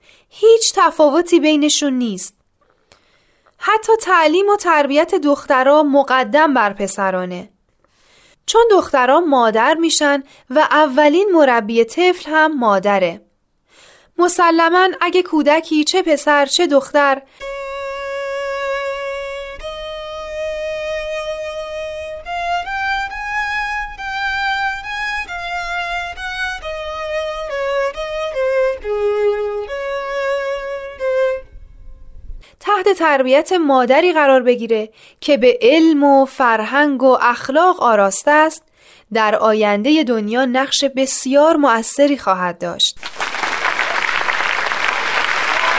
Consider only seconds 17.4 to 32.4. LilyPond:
\new Staff \with { instrumentName = "violin" } { \time 4/4 \tempo 4 = 137 cis''1~ | cis''4 dis''2.~ | dis''2. f''4 | g''4 gis''2 g''4~ |
g''4 gis''4 f''2 | fis''4 dis''2 cis''4 | dis''4 c''4 gis'2 | cis''2. c''4 | }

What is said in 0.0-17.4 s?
هیچ تفاوتی بینشون نیست. حتی تعلیم و تربیت دخترها مقدم بر پسرانه. چون دخترها مادر میشن و اولین مربی طفل هم مادره. مسلما اگه کودکی چه پسر چه دختر